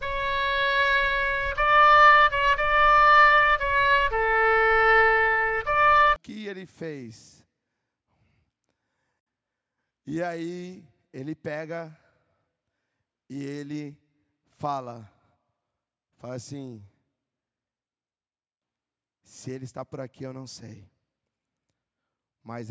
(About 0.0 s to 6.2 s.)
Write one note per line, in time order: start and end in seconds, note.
0.01 1.55 C#5
1.56 2.30 D5
2.30 2.56 C#5
2.57 3.59 D5
3.59 4.10 C#5
4.10 5.64 A4
5.65 6.16 D5